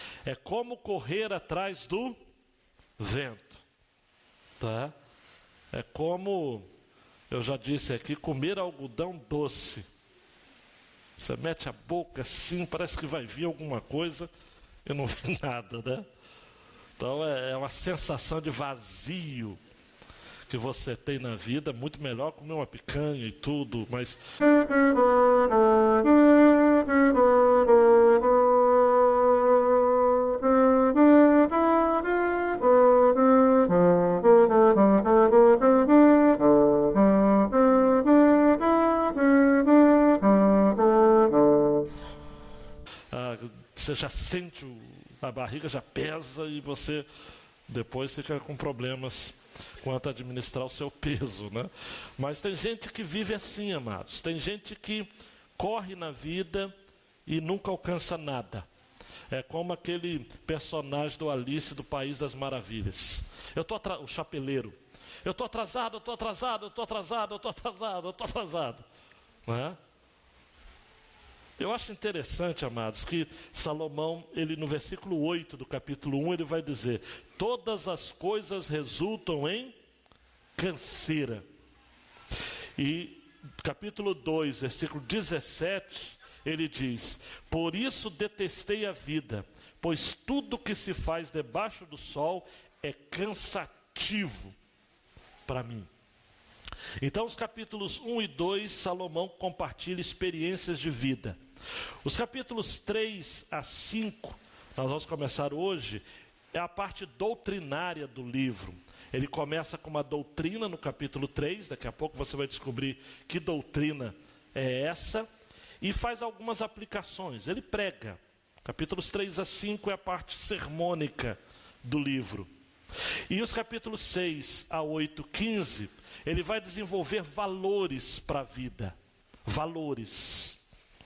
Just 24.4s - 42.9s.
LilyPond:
\new Staff \with { instrumentName = "bassoon" } { \time 4/4 \tempo 4 = 110 d'8 cis'8 b4 a4 d'4~ | d'8 cis'8 b4 ais4 b4~ | b2. c'4 | d'4 e'4 f'4 b4 |
c'4 f4 ais8 a8 g8 a8 | ais8 c'8 d'4 d4 g4 | c'4 d'4 e'4 cis'4 | d'4 g4 a4 d4 | }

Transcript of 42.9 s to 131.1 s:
ah, você já sente, o, a barriga já pesa e você depois fica com problemas quanto a administrar o seu peso, né? Mas tem gente que vive assim, amados. Tem gente que corre na vida e nunca alcança nada. É como aquele personagem do Alice do País das Maravilhas. Eu tô o chapeleiro. Eu estou atrasado, eu estou atrasado, eu estou atrasado, eu estou atrasado, eu estou atrasado. Não é? Eu acho interessante, amados, que Salomão, ele no versículo 8 do capítulo 1, ele vai dizer: Todas as coisas resultam em canseira. E capítulo 2, versículo 17, ele diz: Por isso detestei a vida, pois tudo que se faz debaixo do sol é cansativo para mim. Então, os capítulos 1 e 2, Salomão compartilha experiências de vida. Os capítulos 3 a 5, nós vamos começar hoje, é a parte doutrinária do livro. Ele começa com uma doutrina no capítulo 3, daqui a pouco você vai descobrir que doutrina é essa, e faz algumas aplicações. Ele prega. Capítulos 3 a 5 é a parte sermônica do livro. E os capítulos 6 a 8, 15, ele vai desenvolver valores para a vida. Valores.